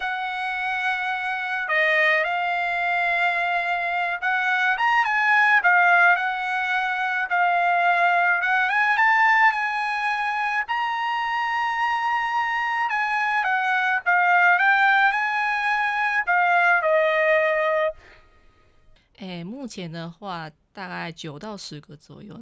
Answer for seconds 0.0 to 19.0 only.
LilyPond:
\new Staff \with { instrumentName = "trumpet" } { \time 4/4 \tempo 4 = 107 fis''2. dis''4 | f''2.~ f''8 fis''8~ | fis''8 ais''8 gis''4 f''4 fis''4~ | fis''4 f''2 fis''8 gis''8 |
a''4 gis''2 ais''4~ | ais''2. gis''4 | fis''4 f''4 g''4 gis''4~ | gis''4 f''4 dis''2 | }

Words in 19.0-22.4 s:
哎，目前的话大概九到十个左右。